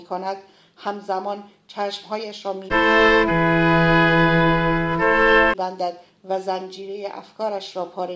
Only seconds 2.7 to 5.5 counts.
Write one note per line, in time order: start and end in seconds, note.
2.70 3.27 A3
2.70 5.53 E4
2.70 3.26 A4
2.70 3.26 C5
3.26 5.00 E3
3.26 4.98 G#4
3.26 4.99 B4
4.98 5.54 A3
4.98 5.54 A4
4.98 5.54 C5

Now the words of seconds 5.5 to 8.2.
بندد و زنجیره افکارش را پاره